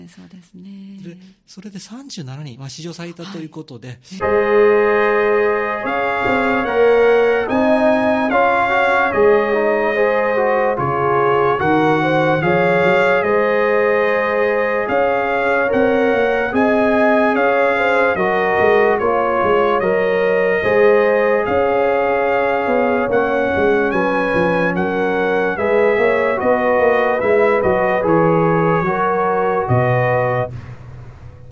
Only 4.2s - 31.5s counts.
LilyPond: <<
  \new Staff \with { instrumentName = "trumpet" } { \time 4/4 \tempo 4 = 73 dis''2 f''4 fis''4 | gis''4 f''4 dis''2 | cis''4 fis''4 f''4 dis''4~ | dis''4 f''4 fis''4 gis''4 |
f''4 dis''4 cis''4 dis''4~ | dis''4 f''2 fis''4 | gis''4 fis''4 e''4 dis''4 | e''8 dis''8 cis''2 dis''4 | }
  \new Staff \with { instrumentName = "horn" } { \time 4/4 c''2 cis''2 | dis''4 cis''2 c''4 | gis'4 ais'8 c''8 cis''4 c''4~ | c''4 cis''2 dis''4 |
cis''8 c''8 ais'4 cis''2 | c''4 cis''2. | b'4 ais'4 b'8 cis''8 b'4~ | b'2 ais'4 b'4 | }
  \new Staff \with { instrumentName = "trombone" } { \time 4/4 gis'2. ais'4 | dis'4 f'8 fis'8 gis'8 dis'8 gis'8 fis'8 | f'4 fis'4 gis'2~ | gis'2 ais'4 gis'4~ |
gis'4 fis'4 f'4 ais'4 | gis'2. cis'4~ | cis'2 gis'4 fis'4 | e'8 fis'8 gis'4 fis'2 | }
  \new Staff \with { instrumentName = "tuba" } { \time 4/4 gis2 cis'8 c'8 ais4 | c'4 cis'4 gis2 | cis4 dis4 f8 fis8 gis4~ | gis4 cis'4 c'8 ais8 c'4 |
cis'4 fis8 gis8 ais8 gis8 fis4 | gis4 cis'4. b8 ais8 gis8 | fis8 f8 fis4 gis8 ais8 b8 ais8 | gis8 fis8 e4 fis4 b,4 | }
>>